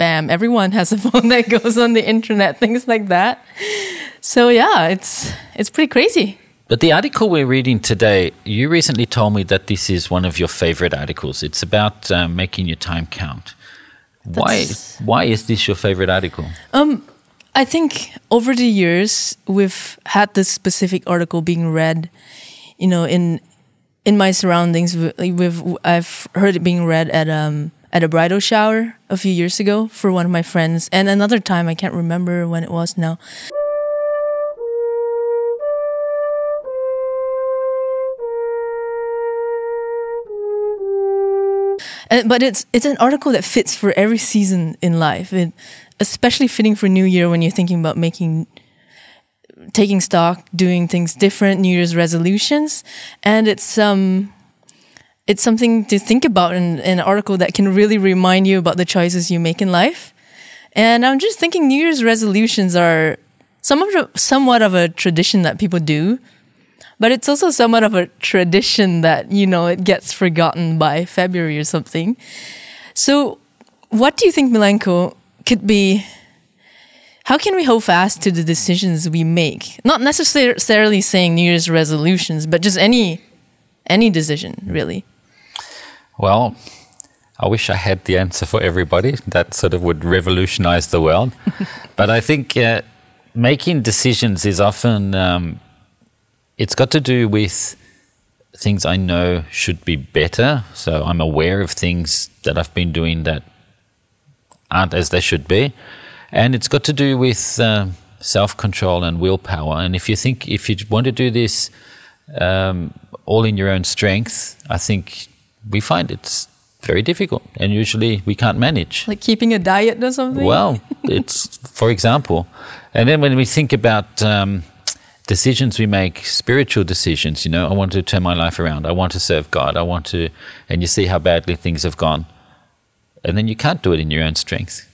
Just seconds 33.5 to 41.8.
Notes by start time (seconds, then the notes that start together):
33.50 D5
34.56 A#4
35.59 D5
36.64 C5
38.18 A#4
40.26 G#4
40.76 G4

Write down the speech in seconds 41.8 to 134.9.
And, but it's it's an article that fits for every season in life, it, especially fitting for New Year when you're thinking about making taking stock, doing things different, New Year's resolutions, and it's um it's something to think about in, in an article that can really remind you about the choices you make in life. And I'm just thinking New Year's resolutions are some of somewhat of a tradition that people do, but it's also somewhat of a tradition that you know it gets forgotten by February or something. So, what do you think, Milenko, could be? How can we hold fast to the decisions we make? Not necessarily saying New Year's resolutions, but just any any decision, really. Well, I wish I had the answer for everybody that sort of would revolutionize the world. but I think uh, making decisions is often um, it's got to do with things I know should be better. So I'm aware of things that I've been doing that aren't as they should be, and it's got to do with um, self control and willpower. And if you think if you want to do this um, all in your own strength, I think we find it's very difficult and usually we can't manage. Like keeping a diet or something? Well, it's, for example. And then when we think about um, decisions we make, spiritual decisions, you know, I want to turn my life around. I want to serve God. I want to, and you see how badly things have gone. And then you can't do it in your own strength.